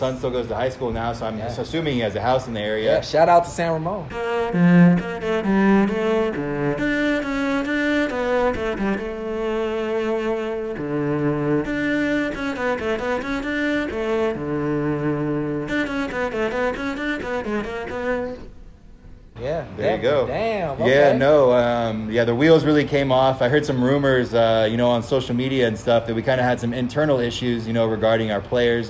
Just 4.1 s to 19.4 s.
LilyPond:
\new Staff \with { instrumentName = "cello" } { \time 4/4 \tempo 4 = 135 ais4 f4 ais8 a8 g4 | a4 d4 d'4 cis'4 | d'4 b4 a8 g8 a4~ | a2. d4~ |
d4 d'4. cis'8 b8 a8 | b8 cis'8 d'4 a4 d4~ | d2 d'8 cis'8 b8 a8 | b8 cis'8 d'8 b8 gis8 ais8 b4 | }